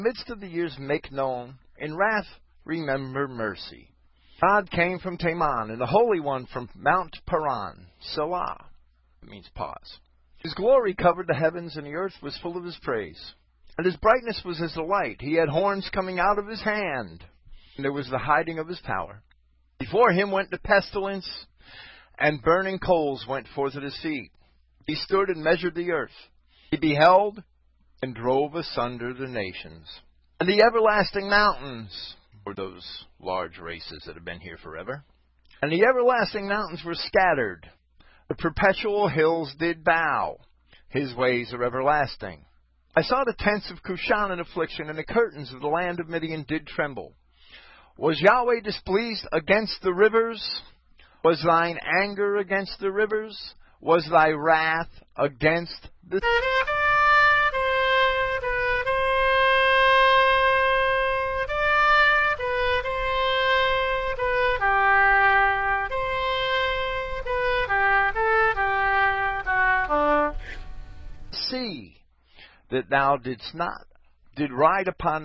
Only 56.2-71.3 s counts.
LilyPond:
\new Staff \with { instrumentName = "oboe" } { \time 4/4 \tempo 4 = 136 ais'8 c''8 d''2 c''4~ | c''4 b'4 c''2~ | c''1 | d''2 b'4 c''4~ |
c''2 b'4 g'4~ | g'2 c''2~ | c''4 b'4 g'4 a'4 | g'2 fis'4 d'4 | }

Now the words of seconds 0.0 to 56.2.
midst of the years make known. In wrath remember mercy. God came from Teman, and the Holy One from Mount Paran. Selah. It means pause. His glory covered the heavens, and the earth was full of his praise. And his brightness was as the light. He had horns coming out of his hand, and there was the hiding of his power. Before him went the pestilence, and burning coals went forth of his feet. He stood and measured the earth. He beheld and drove asunder the nations. And the everlasting mountains were those large races that have been here forever. And the everlasting mountains were scattered. The perpetual hills did bow. His ways are everlasting. I saw the tents of Cushan in affliction, and the curtains of the land of Midian did tremble. Was Yahweh displeased against the rivers? Was thine anger against the rivers? Was thy wrath against the